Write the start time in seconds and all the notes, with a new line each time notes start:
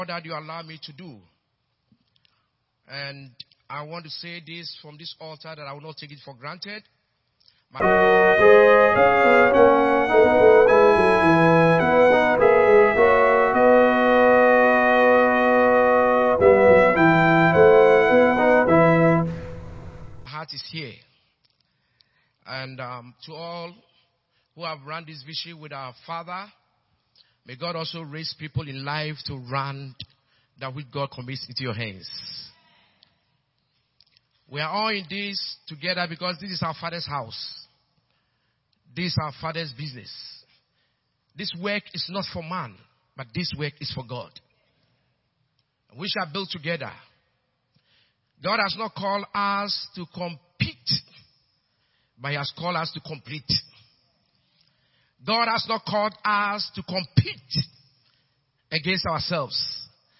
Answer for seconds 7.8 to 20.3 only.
7.80 F#3 F#4 A#4 D#5
8.38 G#3 G#4 C5
8.91 C#4 C#5 F5
9.23 B3
9.51 A#3 C#4 F#5
10.08 A3 D#4 B4
10.23 B3
10.39 A3
10.67 G#3 E4 G#5
10.95 F#3 A4
11.21 E3 B4
11.79 B3 F#5
12.12 D#4
12.39 A#3 G#4 E5
12.66 G#3
12.95 A#3 F#4 C#5
13.52 B3 B4 D#5
16.39 G3 B3 E5
16.68 F#3
16.93 E3 E4 G5
17.51 A3 C5 F#5
18.06 B3 B4
18.38 D#4
18.67 E3 E4 E5